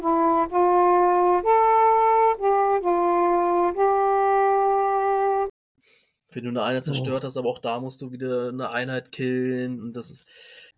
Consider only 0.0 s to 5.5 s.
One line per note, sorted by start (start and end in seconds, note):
0.00 0.47 E4
0.49 1.42 F4
1.42 2.36 A4
2.38 2.80 G4
2.80 3.73 F4
3.73 5.47 G4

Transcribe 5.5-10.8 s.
Wenn du eine Einheit Oh. zerstört hast, aber auch da musst du wieder eine Einheit killen. Und das ist.